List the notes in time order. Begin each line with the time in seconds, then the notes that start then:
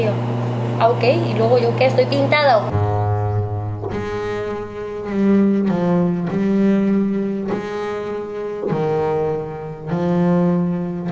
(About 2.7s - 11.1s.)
2.70 G#2
3.92 G#3
5.09 G3
5.68 F3
6.29 G3
7.51 G#3
8.70 D#3
9.90 F3